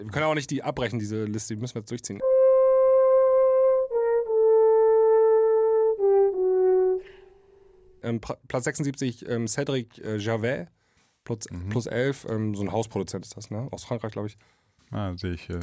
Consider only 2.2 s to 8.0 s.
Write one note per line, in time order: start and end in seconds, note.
2.20 3.91 C5
3.91 4.25 A#4
4.25 5.98 A4
5.98 6.32 G4
6.32 7.01 F#4